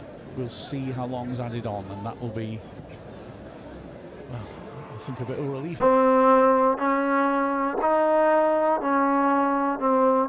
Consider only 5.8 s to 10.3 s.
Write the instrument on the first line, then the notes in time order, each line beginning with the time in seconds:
trombone
5.80 C4
6.77 C#4
7.81 D#4
8.80 C#4
9.79 C4